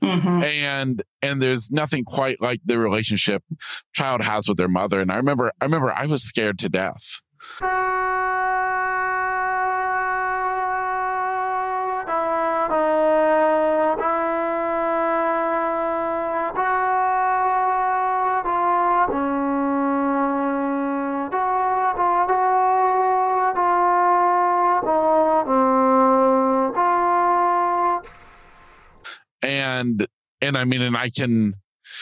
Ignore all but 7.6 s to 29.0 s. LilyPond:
\new Staff \with { instrumentName = "trombone" } { \time 4/4 \tempo 4 = 94 fis'1~ | fis'2. e'4 | dis'2 e'2~ | e'2 fis'2~ |
fis'4 f'4 cis'2~ | cis'4. fis'4 f'8 fis'4~ | fis'4 f'2 dis'4 | c'2 f'2 | }